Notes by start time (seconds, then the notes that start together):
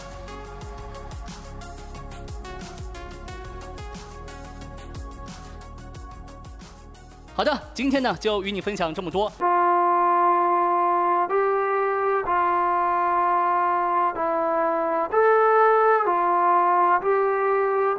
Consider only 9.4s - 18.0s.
9.40 F4
11.29 G4
12.26 F4
14.14 E4
15.11 A4
16.05 F4
17.01 G4